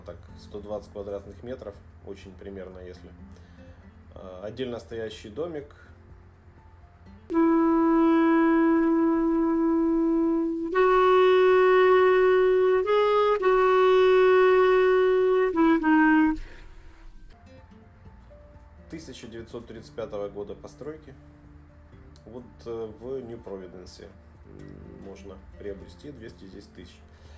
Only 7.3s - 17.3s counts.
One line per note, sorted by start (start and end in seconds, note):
7.30 10.72 E4
10.72 12.84 F#4
12.84 13.37 G#4
13.39 15.52 F#4
15.53 15.79 E4
15.79 16.32 D#4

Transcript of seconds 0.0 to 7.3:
так 120 квадратных метров, очень примерно, если. Э, отдельно стоящий домик